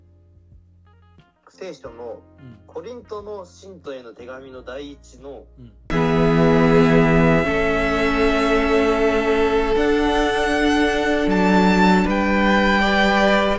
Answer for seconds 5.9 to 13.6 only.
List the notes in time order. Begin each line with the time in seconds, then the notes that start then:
5.90 E3 B3 G#4 E5
7.44 A3 C#4 A4
9.75 D4 F#5
11.27 F#3 A5
12.04 G3 B4 G5
12.80 B4 D5